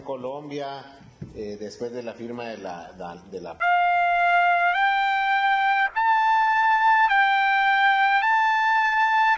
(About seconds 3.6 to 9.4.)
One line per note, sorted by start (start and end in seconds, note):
3.60 4.73 F5
4.73 5.88 G5
5.95 7.09 A5
7.09 8.22 G5
8.22 9.37 A5